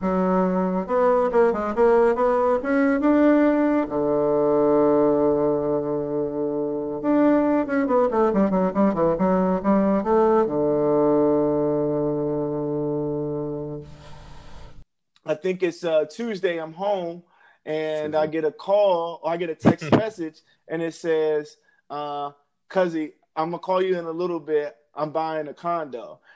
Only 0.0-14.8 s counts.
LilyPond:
\new Staff \with { instrumentName = "bassoon" } { \time 4/4 \tempo 4 = 139 fis2 b4 ais8 gis8 | ais4 b4 cis'4 d'4~ | d'4 d2.~ | d1~ |
d16 d'4. cis'8 b8 a8 g8 fis16~ | fis16 g8 e8 fis4 g4 a8.~ | a16 d2.~ d8.~ | d1 | }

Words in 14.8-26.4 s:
I think it's uh, Tuesday. I'm home, and I get a call or I get a text message, and it says, uh, "Cuzzy, I'm gonna call you in a little bit. I'm buying a condo."